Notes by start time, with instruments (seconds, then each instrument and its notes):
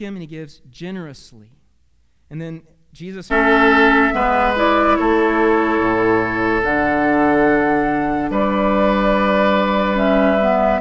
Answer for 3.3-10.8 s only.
3.30 bassoon A3, clarinet C#4, oboe A4, flute E5
4.12 bassoon G#3, clarinet B3, oboe B4
4.55 clarinet E4, flute D5
4.95 bassoon A3, oboe A4, flute C#5
5.79 bassoon A2
6.62 bassoon D3, clarinet D4, flute F#5
8.30 bassoon G3, oboe B4, flute D5
9.95 clarinet C#4, flute E5
10.41 clarinet B3